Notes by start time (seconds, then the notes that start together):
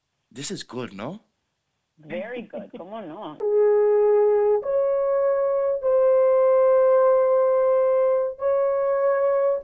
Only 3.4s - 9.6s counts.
3.40 G#4
4.62 C#5
5.82 C5
8.38 C#5